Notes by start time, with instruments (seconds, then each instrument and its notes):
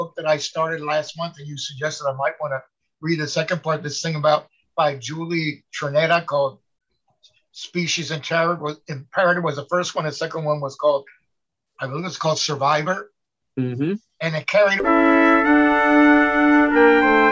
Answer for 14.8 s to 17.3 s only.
14.80 bassoon C#4, clarinet E4, trumpet A4 E5
15.42 clarinet D4, bassoon D4, trumpet F#5
16.70 bassoon A#3, trumpet A#4 G5
17.01 bassoon A3, trumpet C5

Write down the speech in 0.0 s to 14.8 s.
book that I started last month, and you suggested I might want to read the second part. This thing about by Julie Czerneda called "Species Imperative." Was Imperative was the first one. The second one was called, I believe it's called Survivor, Mm-hmm. and it carried